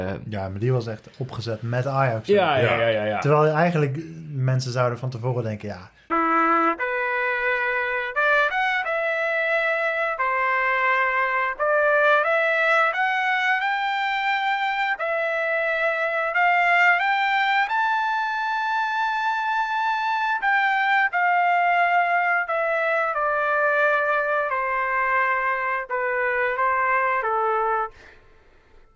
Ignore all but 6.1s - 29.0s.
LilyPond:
\new Staff \with { instrumentName = "trumpet" } { \time 4/4 \tempo 4 = 88 e'4 b'2 d''8 fis''8 | e''2 c''2 | d''4 e''4 fis''4 g''4~ | g''4 e''2 f''4 |
g''4 a''2.~ | a''4 g''4 f''2 | e''4 d''2 c''4~ | c''4 b'4 c''4 a'4 | }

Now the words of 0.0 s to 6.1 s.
Ja, maar die was echt opgezet met Ajax. ja, ja, Ja. ja, ja, ja. Terwijl eigenlijk mensen zouden van tevoren denken, ja,